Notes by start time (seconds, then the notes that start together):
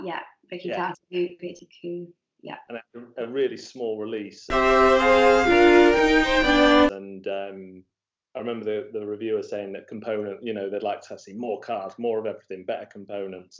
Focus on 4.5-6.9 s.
4.50 C4 G4 C5 E5
4.98 G#4 F5
5.46 D4 F4 A#4
5.92 D#4 G5
5.98 D#4
6.24 C5
6.41 B3 D4 D5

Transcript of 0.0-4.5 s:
Yeah, Vicky Yeah. Tatu, Peter Koo. and a, a really small release.